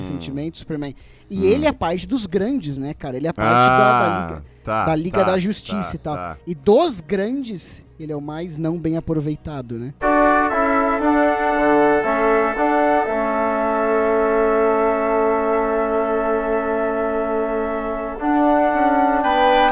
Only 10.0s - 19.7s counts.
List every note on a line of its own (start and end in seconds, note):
10.01 10.51 D4
10.01 10.52 F#4
10.01 19.23 A4
10.01 10.49 D5
10.49 11.00 C#4
10.49 11.00 E4
10.49 11.00 E5
11.00 11.51 D4
11.00 12.03 D4
11.00 12.03 F#5
11.56 12.03 D3
12.03 12.55 A3
12.03 12.55 C#4
12.03 12.54 E5
12.56 13.06 D4
12.56 13.08 D4
12.56 13.04 F#5
13.04 18.18 A3
13.04 18.19 C#4
13.04 18.17 E5
18.19 19.71 D4
18.19 18.73 D4
18.19 19.22 F#5
18.73 19.23 C#4
19.22 19.71 B3
19.22 19.71 B4
19.22 19.71 G5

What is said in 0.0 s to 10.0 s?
recentemente, o Superman. E Hum. ele é parte dos grandes, né, cara? Ele é parte Ah, da, da Liga. tá, da Liga tá, da Justiça tá, e tal. tá. E dos grandes, ele é o mais não bem aproveitado, né?